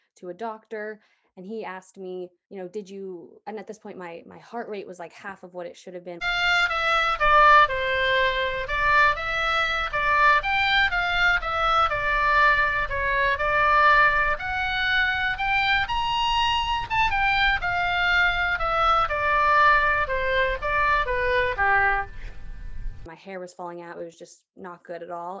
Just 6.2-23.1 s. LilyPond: \new Staff \with { instrumentName = "oboe" } { \time 4/4 \tempo 4 = 121 f''4 e''4 d''4 c''4~ | c''4 d''4 e''4. d''8~ | d''8 g''4 f''4 e''4 d''8~ | d''4. cis''4 d''4.~ |
d''8 fis''2 g''4 ais''8~ | ais''4. a''8 g''4 f''4~ | f''4 e''4 d''2 | c''4 d''4 b'4 g'4 | }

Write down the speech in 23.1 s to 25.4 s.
My hair was falling out. It was just not good at all.